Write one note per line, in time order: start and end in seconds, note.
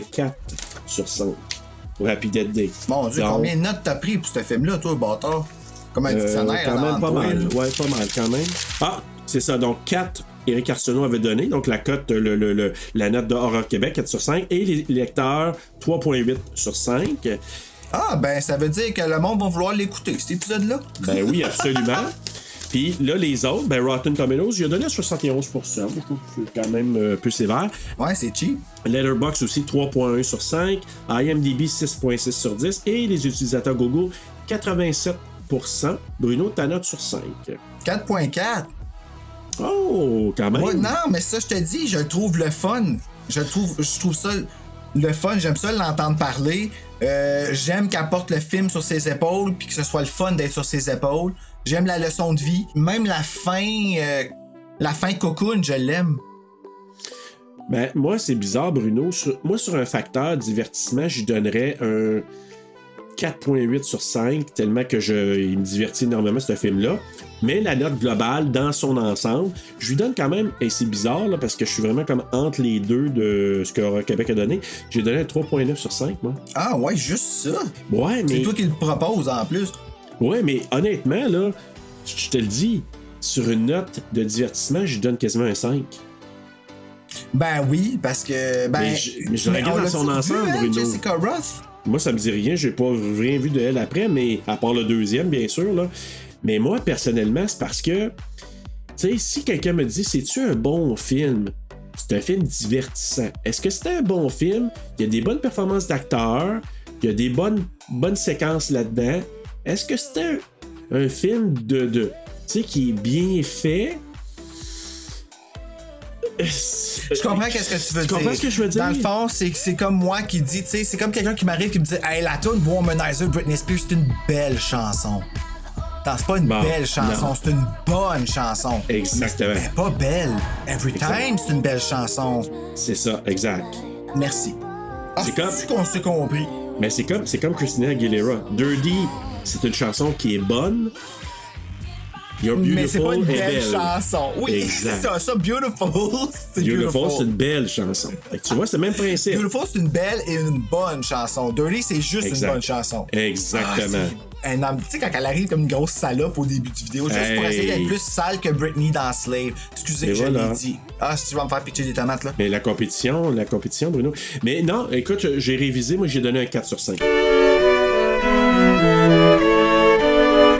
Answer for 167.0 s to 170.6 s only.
167.00 167.27 D4
167.00 168.18 F#4
167.00 167.60 A4
167.00 168.19 D5
167.27 167.57 C#4
167.60 167.90 B3
167.60 168.80 B4
167.90 168.20 A3
168.21 168.51 G#3
168.21 168.77 B3
168.21 169.08 E5
168.52 168.78 F#3
168.77 169.38 E3
168.77 169.97 E4
168.77 169.11 A4
169.08 169.41 G#4
169.08 169.38 D5
169.38 169.98 A3
169.38 170.29 A4
169.38 169.98 C#5
169.99 170.59 B3
169.99 170.59 D4
169.99 170.59 D5
170.29 170.59 G#4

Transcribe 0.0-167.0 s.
4 sur 5 pour Happy Dead Day. Mon Dieu, Donc, combien de notes t'as pris pour ce film-là, toi, bâtard? Comme un euh, dictionnaire. quand même pas mal. Ouais, pas mal quand même. Ah, c'est ça. Donc 4, Eric Arsenault avait donné. Donc la cote, le, le- le- la note de Horror Québec, 4 sur 5. Et les lecteurs, 3.8 sur 5. Ah, ben ça veut dire que le monde va vouloir l'écouter, cet épisode-là. Ben oui, absolument. Puis là, les autres, ben Rotten Tomatoes, il a donné 71 Je trouve que c'est quand même euh, peu sévère. Ouais, c'est cheap. Letterboxd aussi 3.1 sur 5. IMDb 6.6 sur 10. Et les utilisateurs Google 87% Bruno, ta note sur 5. 4.4. Oh, quand même. Ouais, non, mais ça, je te dis, je trouve le fun. Je trouve, je trouve ça le fun. J'aime ça l'entendre parler. Euh, J'aime qu'elle porte le film sur ses épaules, puis que ce soit le fun d'être sur ses épaules. J'aime la leçon de vie. Même la fin, euh, la fin cocoon, je l'aime. Ben, moi, c'est bizarre, Bruno. Moi, sur un facteur divertissement, je donnerais un 4.8 sur 5, tellement que je, il me divertit énormément, ce film-là. Mais la note globale, dans son ensemble, je lui donne quand même, et c'est bizarre, là, parce que je suis vraiment comme entre les deux de ce que Québec a donné, j'ai donné un 3.9 sur 5, moi. Ah ouais, juste ça? Ouais, mais. C'est toi qui le propose en plus. Ouais, mais honnêtement, là, je te le dis, sur une note de divertissement, je lui donne quasiment un 5. Ben oui, parce que. Ben, Mais je- mais je mais regarde dans son l'a-tu vu, ensemble, hein, Bruno. Jessica Roth? Moi, ça me dit rien. J'ai pas rien vu de elle après, mais à part le deuxième, bien sûr. Là. Mais moi, personnellement, c'est parce que, tu sais, si quelqu'un me dit, c'est-tu un bon film? C'est un film divertissant. Est-ce que c'est un bon film? Il y a des bonnes performances d'acteurs. Il y a des bonnes, bonnes séquences là-dedans. Est-ce que c'est un, un film de, de tu sais, qui est bien fait? Je comprends qu'est-ce que tu veux Tu dire. comprends ce que je veux dire? Dans le fond, c'est c'est comme moi qui dis, tu sais, c'est comme quelqu'un qui m'arrive qui me dit, hey, la tune Womanizer Britney Spears, c'est une belle chanson. Non, c'est pas une Bon, belle chanson, c'est une bonne chanson. Exactement. Mais pas belle. Every time, c'est une belle chanson. C'est ça, exact. Merci. Ah, C'est comme- c'est qu'on s'est compris. Mais c'est comme, c'est comme Christina Aguilera. Dirty, c'est une chanson qui est bonne. You're Beautiful Mais c'est pas une belle, belle. chanson. Oui, c'est ça. Ça, Beautiful, c'est Beautiful, Beautiful. c'est une belle chanson. Tu vois, c'est le même principe. Beautiful, c'est une belle et une bonne chanson. Dirty, c'est juste Exact. une bonne chanson. Exactement. Ah, tu sais, quand elle arrive comme une grosse salope au début du vidéo, juste pour essayer d'être plus sale que Britney dans Slave. Excusez, Et je voilà. l'ai dit. Ah, si tu vas me faire pitcher des tomates, là. Mais la compétition, la compétition, Bruno. Mais non, écoute, j'ai révisé, moi j'ai donné un 4 sur 5.